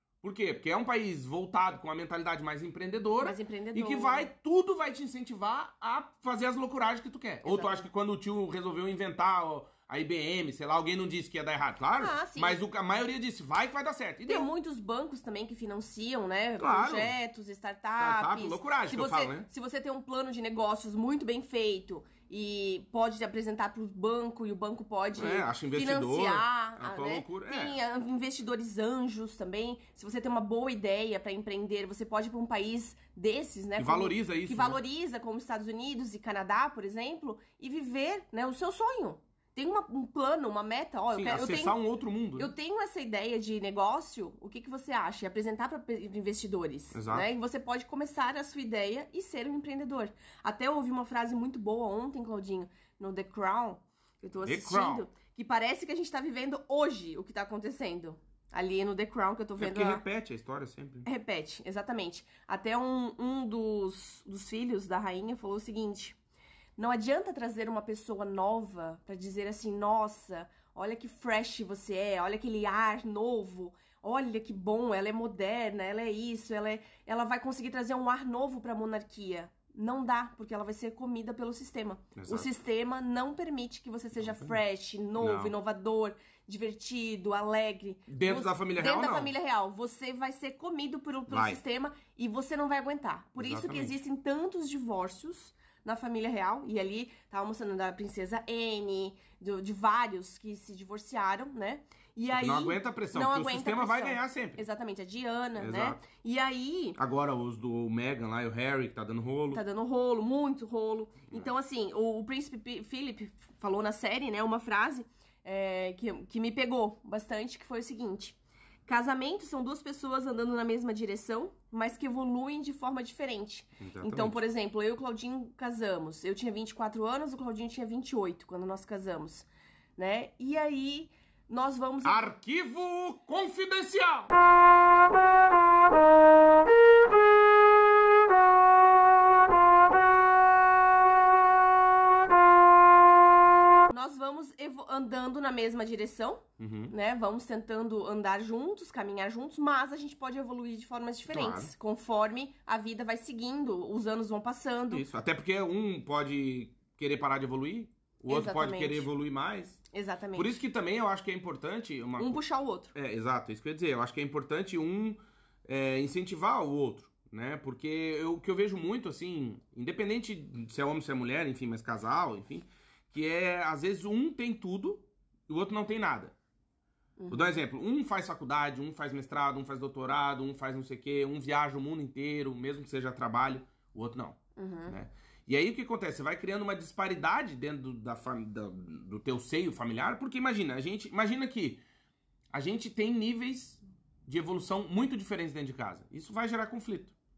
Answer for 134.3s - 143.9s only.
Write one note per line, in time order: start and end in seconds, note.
134.30 135.10 F4
135.13 135.51 F#4
135.51 135.91 F4
135.92 136.66 D#4
136.66 137.06 A#4
137.11 138.29 G#4
138.29 139.49 F#4
139.50 139.90 F4
139.92 142.30 F#4
142.30 143.90 F4